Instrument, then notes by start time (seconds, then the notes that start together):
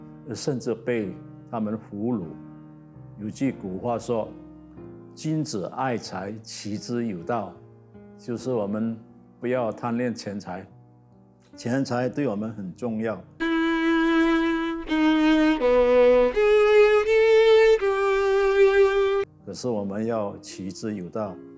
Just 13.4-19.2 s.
violin
13.40 E4
14.88 D#4
15.60 B3
16.34 G#4
17.06 A4
17.79 G4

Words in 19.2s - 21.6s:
可是我们要取之有道，